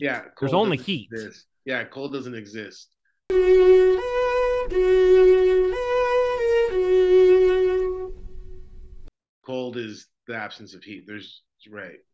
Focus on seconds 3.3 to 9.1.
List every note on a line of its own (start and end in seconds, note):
3.30 3.97 F#4
3.97 4.65 B4
4.70 5.72 F#4
5.72 6.37 B4
6.37 6.70 A#4
6.70 8.07 F#4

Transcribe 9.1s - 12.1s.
cold is the absence of heat there's right